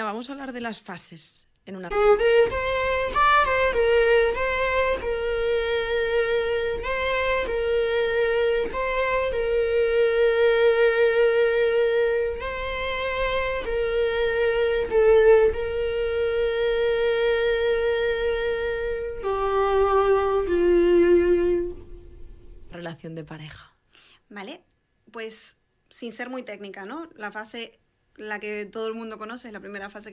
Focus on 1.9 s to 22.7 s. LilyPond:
\new Staff \with { instrumentName = "viola" } { \time 4/4 \tempo 4 = 97 gis'8 ais'8 c''4 d''8 c''8 ais'4 | c''4 ais'2. | c''4 ais'2 c''4 | ais'1~ |
ais'4 c''2 ais'4~ | ais'4 a'4 ais'2~ | ais'1 | g'2 f'2 | }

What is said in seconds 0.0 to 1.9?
vamos a hablar de las fases en una